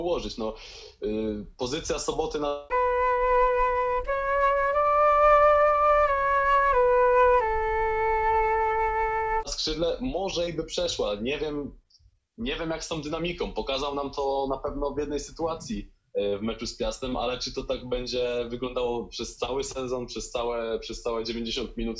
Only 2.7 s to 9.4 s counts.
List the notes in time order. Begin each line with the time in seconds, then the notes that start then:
2.70 B4
4.06 C#5
4.73 D5
6.07 C#5
6.73 B4
7.40 A4